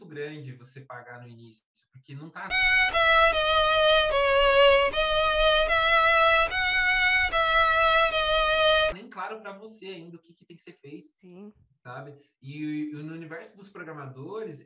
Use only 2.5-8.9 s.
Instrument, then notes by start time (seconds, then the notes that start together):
violin
2.50 F#5
2.93 E5
3.32 D#5
4.10 C#5
4.92 D#5
5.68 E5
6.50 F#5
7.31 E5
8.10 D#5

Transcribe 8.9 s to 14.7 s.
nem claro para você ainda o que, que, tem que ser feito. Sim. Sabe? E, e no universo dos programadores,